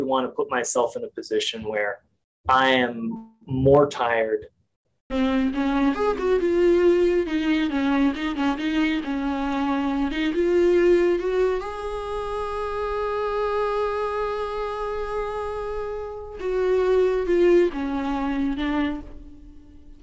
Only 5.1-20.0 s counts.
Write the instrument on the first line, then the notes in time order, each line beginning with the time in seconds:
viola
5.10 C4
5.54 C#4
5.95 G#4
6.18 F#4
6.40 F4
7.26 D#4
7.70 C#4
8.15 D#4
8.35 C#4
8.57 D#4
9.03 C#4
10.11 D#4
10.34 F4
11.19 F#4
11.60 G#4
16.39 F#4
17.26 F4
17.72 C#4
18.56 D4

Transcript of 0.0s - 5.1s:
want to put myself in a position where I am more tired,